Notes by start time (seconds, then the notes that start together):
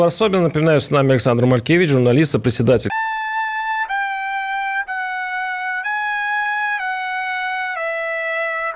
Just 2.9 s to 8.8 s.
2.90 A5
3.88 G5
4.86 F#5
5.83 G#5
6.79 F#5
7.76 E5